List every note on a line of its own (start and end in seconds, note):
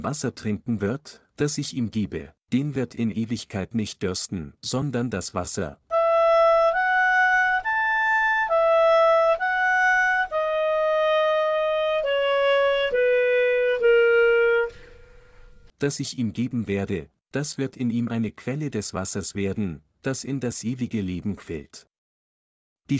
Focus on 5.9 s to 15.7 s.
5.90 6.72 E5
6.72 7.60 F#5
7.64 8.48 A5
8.48 9.37 E5
9.38 10.26 F#5
10.30 12.03 D#5
12.03 12.91 C#5
12.91 13.80 B4
13.80 14.68 A#4